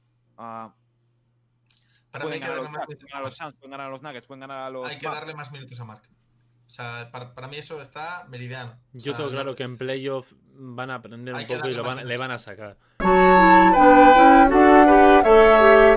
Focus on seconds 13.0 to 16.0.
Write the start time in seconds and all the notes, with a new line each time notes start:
13.00 F#3 F#4 C#5 A5
13.37 E4
13.71 D4 B4 G5
13.78 B3
14.14 C#4 E4
14.47 D4 F#4 A4 F#5
14.86 G4 B4
15.23 A3 A4 C#5 E5
15.60 G4